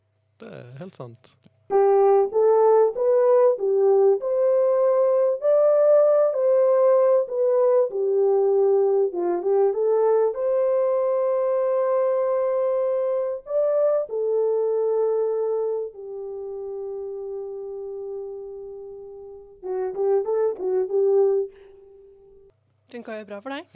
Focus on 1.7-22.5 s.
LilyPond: \new Staff \with { instrumentName = "horn" } { \time 4/4 \tempo 4 = 97 g'4 a'4 b'4 g'4 | c''2 d''4. c''8~ | c''4 b'4 g'2 | f'8 g'8 a'4 c''2~ |
c''2. d''4 | a'2. g'4~ | g'1~ | g'4 fis'8 g'8 a'8 fis'8 g'4 | }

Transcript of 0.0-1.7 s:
det er helt sant.